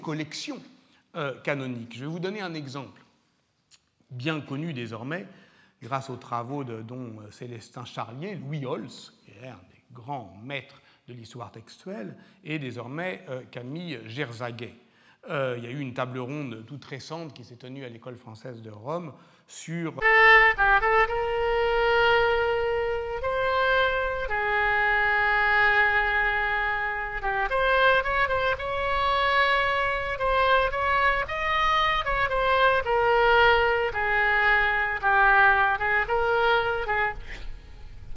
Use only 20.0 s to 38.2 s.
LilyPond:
\new Staff \with { instrumentName = "oboe" } { \time 4/4 \tempo 4 = 112 a'4 g'8 a'8 ais'2~ | ais'2 c''2 | gis'1~ | gis'4. g'8 c''4 cis''8 c''8 |
cis''2. c''4 | cis''4 dis''4. cis''8 c''4 | ais'2 gis'2 | g'4. gis'8 ais'4. gis'8 | }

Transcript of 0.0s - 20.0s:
collections canoniques. Je vais vous donner un exemple, bien connu désormais, grâce aux travaux de dont Célestin Charlier, Louis Holz, qui est un des grands maîtres de l'histoire textuelle, et désormais euh, Camille Gerzaguet. Euh, il y a eu une table ronde toute récente qui s'est tenue à l'École française de Rome sur